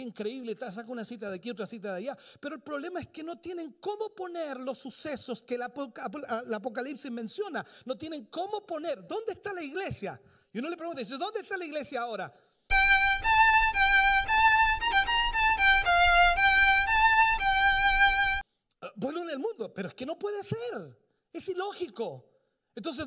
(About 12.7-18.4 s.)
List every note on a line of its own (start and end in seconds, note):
12.70 13.21 G5
13.23 13.73 A5
13.73 14.25 G5
14.27 14.80 A5
14.80 14.92 A#5
14.92 15.05 G5
15.06 15.32 A#5
15.32 15.57 A5
15.57 15.83 G5
15.85 16.36 F5
16.36 16.86 G5
16.86 17.38 A5
17.39 18.41 G5